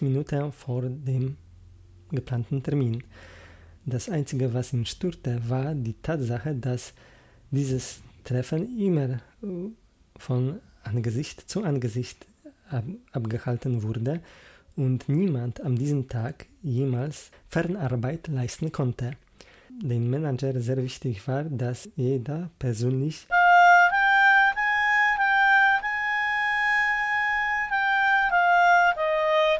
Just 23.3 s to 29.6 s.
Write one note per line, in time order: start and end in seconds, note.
23.30 23.90 F5
23.90 24.53 G5
24.55 25.17 G#5
25.17 25.80 G5
25.81 27.69 G#5
27.69 28.30 G5
28.30 28.94 F5
28.96 29.59 D#5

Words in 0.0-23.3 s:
Minuten vor dem geplanten Termin. Das Einzige, was ihn störte, war die Tatsache, dass dieses Treffen immer von Angesicht zu Angesicht abgehalten wurde und niemand an diesem Tag jemals Fernarbeit leisten konnte. Den Manager sehr wichtig war, dass jeder persönlich